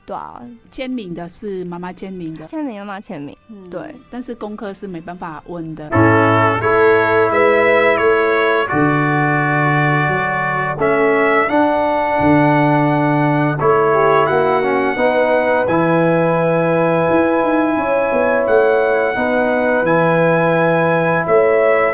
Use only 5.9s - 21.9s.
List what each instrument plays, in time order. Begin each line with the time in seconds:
5.90 tuba A2, trombone C#4, horn E4, trumpet A4
6.60 tuba A3, trombone E4, horn A4, trumpet C#5
7.30 tuba G#3, horn B4, trumpet E5
7.97 tuba A3, horn A4, trumpet C#5
8.67 tuba D3, trombone F#4, trumpet D5
10.07 tuba F#3
10.78 tuba A3, trombone C#4, trumpet E5
11.48 trombone D4, tuba D4, trumpet F#5
12.20 tuba D3
13.59 tuba A3, trombone E4, trumpet C#5
13.92 horn G4
14.26 tuba A#3, horn F#4, trumpet F#5
14.62 trombone C#4
14.96 tuba B3, trombone D#4, horn B4
15.67 tuba E3, trombone E4, trumpet G#5
17.09 tuba E4
17.42 tuba D#4
17.76 tuba C#4, horn C#5
18.12 tuba B3
18.46 tuba A3, trumpet F#5
19.15 tuba B3, trombone D#4, horn B4
19.82 tuba E3, trombone E4, trumpet G#5
21.26 tuba A3, horn C#5, trumpet E5